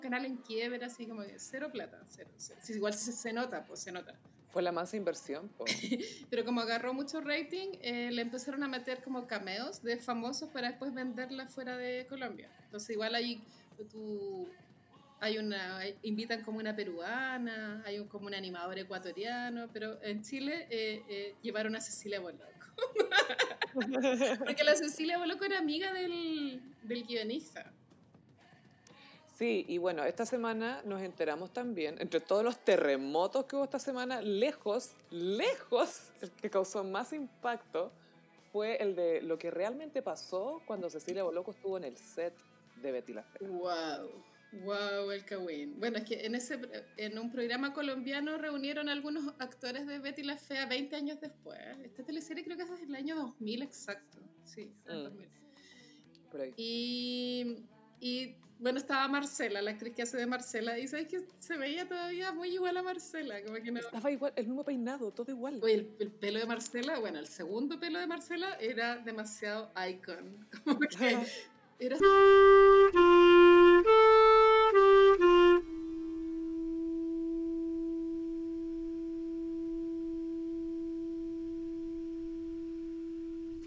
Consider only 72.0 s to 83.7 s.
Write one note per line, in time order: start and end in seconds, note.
72.00 72.90 G4
72.93 73.83 F4
73.84 74.72 A4
74.72 75.17 G4
75.18 75.59 F4
75.59 83.65 E4